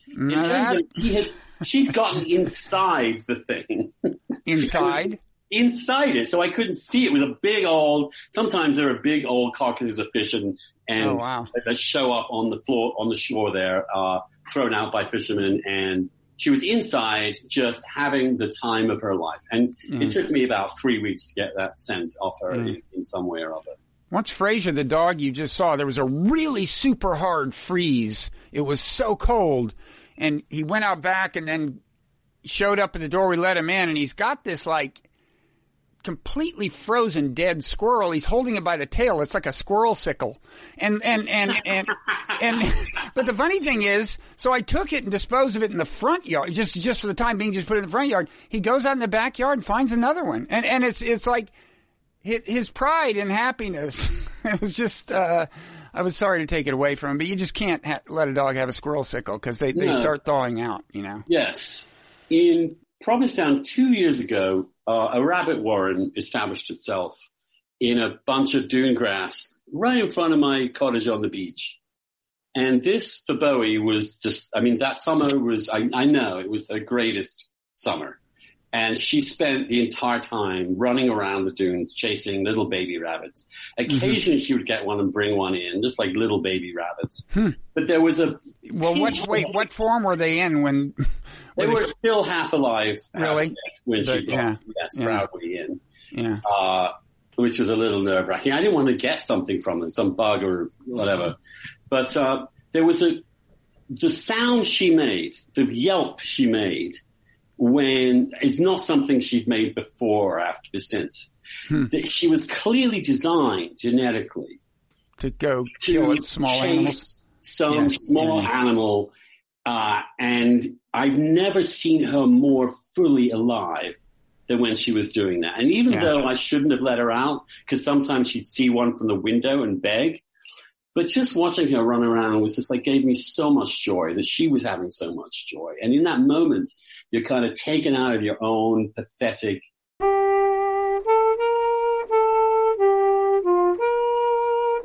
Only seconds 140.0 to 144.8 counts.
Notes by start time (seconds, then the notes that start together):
140.00 G4
141.04 A4
141.36 A#4
142.09 A4
142.76 G4
143.41 F4
143.77 A#4